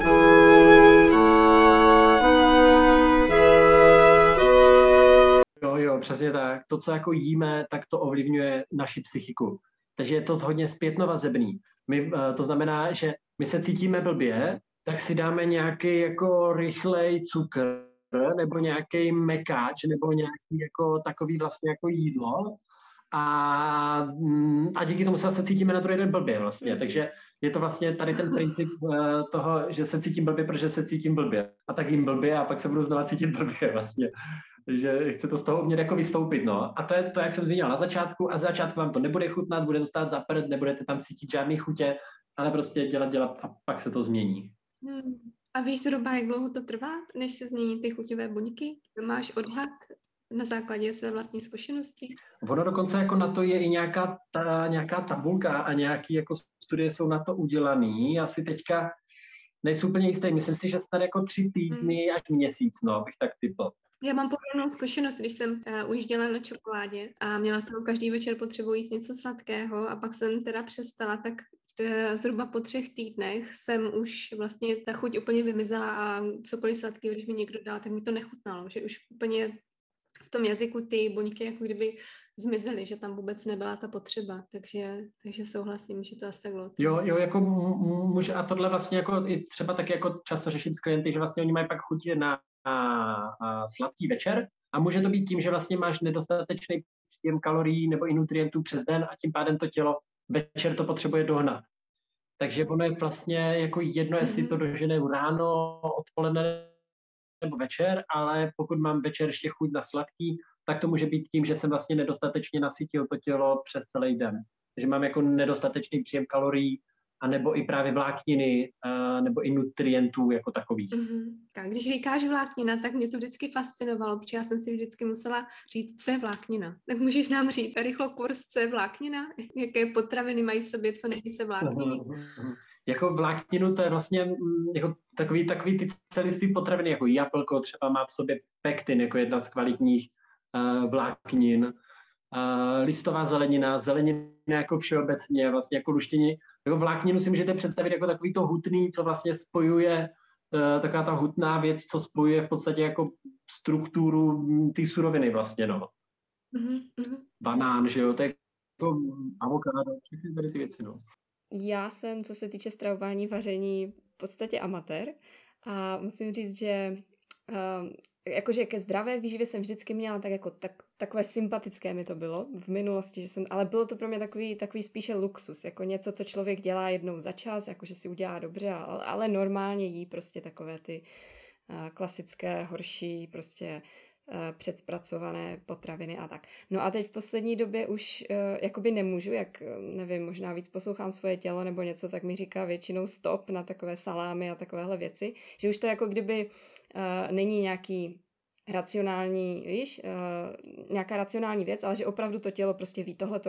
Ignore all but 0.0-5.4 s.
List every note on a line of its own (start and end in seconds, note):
0.00 1.10 E3
0.00 2.19 E4
0.00 1.11 G#4
0.00 1.09 G#5
1.11 2.19 A3
1.11 2.20 C#5
1.11 3.29 F#5
2.19 3.28 B3
2.19 3.28 D#4
2.19 5.43 B4
3.28 4.37 E3
3.28 4.36 G#4
3.28 4.37 E5
4.36 5.43 B3
4.36 5.43 F#4
4.36 5.43 D#5